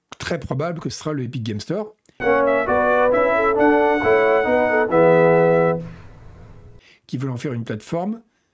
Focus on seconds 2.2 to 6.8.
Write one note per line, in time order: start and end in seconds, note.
2.20 2.66 A#3
2.20 2.65 C#4
2.20 2.65 C#5
2.20 2.42 F#5
2.46 2.67 E5
2.65 3.12 B3
2.65 3.10 F#4
2.65 3.11 D5
2.72 3.35 B4
3.11 3.57 C#4
3.11 3.54 E4
3.11 3.57 E5
3.35 4.02 A4
3.54 3.99 D4
3.54 4.02 D4
3.54 4.90 F#5
4.02 4.45 A3
4.02 4.43 E4
4.02 4.47 C#5
4.43 4.89 B3
4.43 4.88 D#4
4.43 4.70 B4
4.70 4.91 A4
4.89 5.78 E3
4.89 5.79 B3
4.89 5.79 G#4
4.89 5.79 E5